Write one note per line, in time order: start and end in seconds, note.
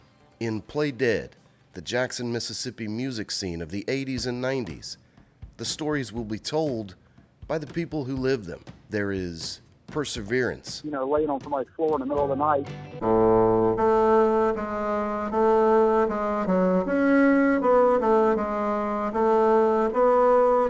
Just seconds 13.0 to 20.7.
13.01 13.77 A2
13.77 14.53 A3
14.55 15.30 G#3
15.30 16.07 A3
16.08 16.46 G#3
16.46 16.84 F#3
16.85 17.61 C#4
17.61 17.99 B3
18.00 18.35 A3
18.35 19.12 G#3
19.12 19.89 A3
19.93 20.70 B3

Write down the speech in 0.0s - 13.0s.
in Play Dead, the Jackson, Mississippi music scene of the 80s and 90s, the stories will be told by the people who live them. There is perseverance, you know, laying on somebody's floor in the middle of the night,